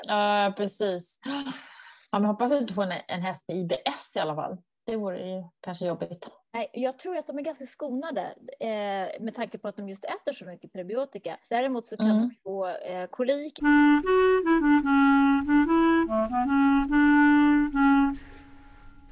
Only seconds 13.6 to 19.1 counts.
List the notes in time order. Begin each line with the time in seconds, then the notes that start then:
13.60 D4
14.03 F#4
14.42 E4
14.60 D4
14.81 C#4
15.44 D4
15.65 E4
16.06 A3
16.29 B3
16.44 C#4
16.88 D4
17.70 C#4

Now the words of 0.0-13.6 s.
ja, precis. Ja, men hoppas att du får en, en häst med IBS i alla fall. Det vore ju kanske jobbigt. Nej, jag tror att de är ganska skonade eh, med tanke på att de just äter så mycket prebiotika. Däremot så kan Mm. de få eh, kolik,